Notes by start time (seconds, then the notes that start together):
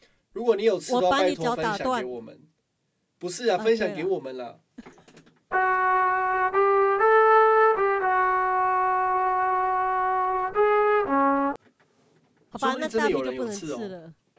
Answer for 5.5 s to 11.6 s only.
5.52 F#4
6.53 G4
6.99 A4
7.76 G4
8.01 F#4
10.54 G#4
11.06 C#4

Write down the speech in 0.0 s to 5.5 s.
如果你有吃的话，我把你拜托分享脚打断给我们。不是啊，啊分享给我们啦。